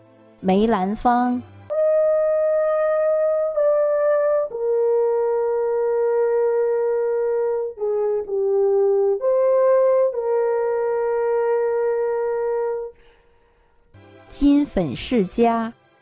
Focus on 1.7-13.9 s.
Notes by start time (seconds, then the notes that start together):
1.70 D#5
3.55 D5
4.50 A#4
7.77 G#4
8.27 G4
9.20 C5
10.13 A#4